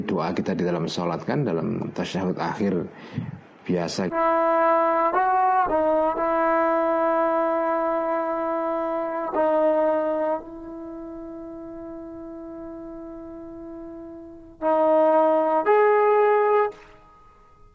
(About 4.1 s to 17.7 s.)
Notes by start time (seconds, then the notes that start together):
4.10 E4
5.13 F#4
5.69 D#4
6.16 E4
9.34 D#4
10.40 E4
14.61 D#4
15.65 G#4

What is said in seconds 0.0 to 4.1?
doa kita di dalam sholat kan Dalam tasyahud akhir. Biasa